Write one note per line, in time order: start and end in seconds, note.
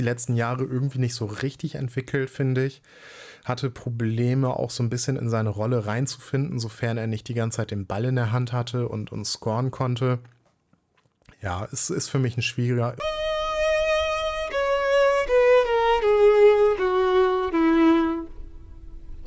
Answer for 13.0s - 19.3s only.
13.00 14.50 D#5
14.51 15.26 C#5
15.28 15.65 B4
15.65 16.01 A#4
16.01 16.76 G#4
16.78 17.51 F#4
17.51 18.26 E4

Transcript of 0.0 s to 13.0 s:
letzten Jahre irgendwie nicht so richtig entwickelt, finde ich. Hatte Probleme, auch so ein bisschen in seine Rolle reinzufinden, sofern er nicht die ganze Zeit den Ball in der Hand hatte und, und scoren konnte. Ja, es ist für mich ein schwieriger,